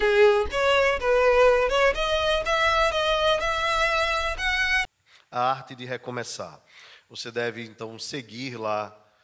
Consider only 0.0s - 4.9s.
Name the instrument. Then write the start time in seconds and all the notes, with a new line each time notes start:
violin
0.00 G#4
0.51 C#5
1.00 B4
1.69 C#5
1.95 D#5
2.45 E5
2.91 D#5
3.39 E5
4.38 F#5